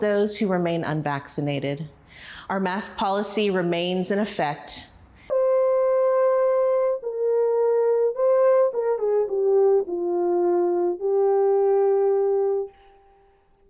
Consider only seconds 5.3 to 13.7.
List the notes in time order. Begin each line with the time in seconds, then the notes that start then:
5.30 C5
7.02 A#4
8.15 C5
8.73 A#4
8.98 G#4
9.28 G4
9.87 F4
10.99 G4